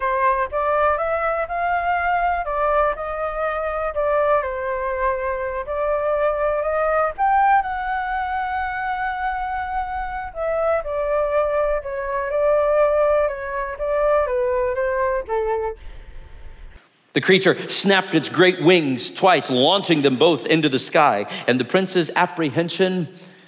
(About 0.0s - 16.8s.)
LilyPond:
\new Staff \with { instrumentName = "flute" } { \time 4/4 \tempo 4 = 122 c''4 d''4 e''4 f''4~ | f''4 d''4 dis''2 | d''4 c''2~ c''8 d''8~ | d''4. dis''4 g''4 fis''8~ |
fis''1~ | fis''4 e''4 d''2 | cis''4 d''2 cis''4 | d''4 b'4 c''4 a'4 | }